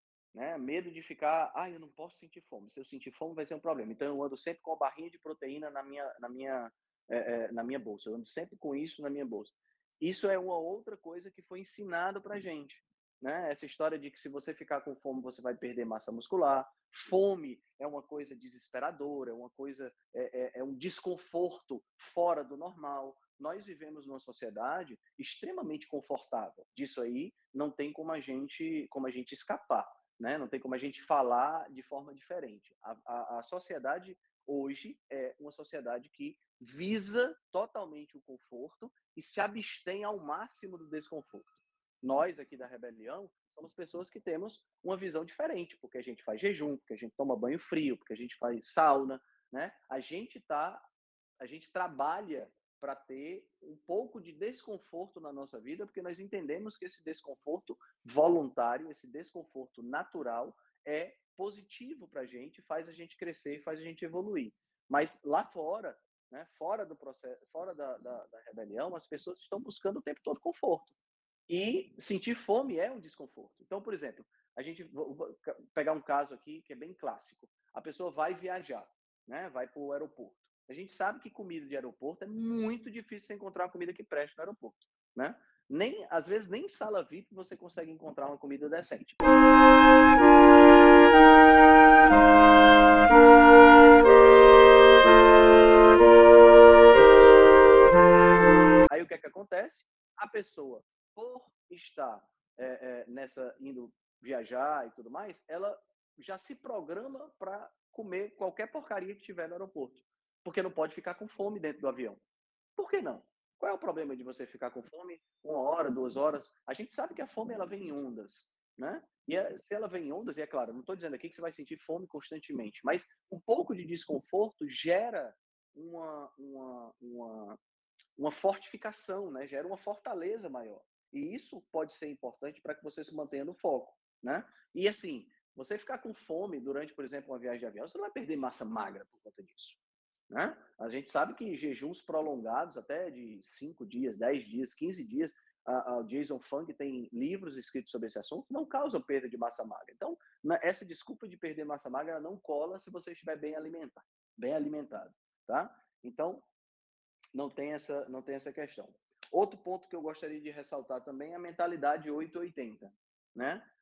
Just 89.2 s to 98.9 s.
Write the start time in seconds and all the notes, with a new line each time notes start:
89.20 C4 D#4 C5 G#5
90.16 D4 F4 A#4
91.10 D#4 G5
92.09 G#3 C5 F5
93.08 A#3 D4 A#4
94.04 G4 C5 D#5
95.03 A3 F4
95.97 A#3 A#4 D5
96.93 D#3 G4 C5
97.91 F3 F4 A4
98.40 D#4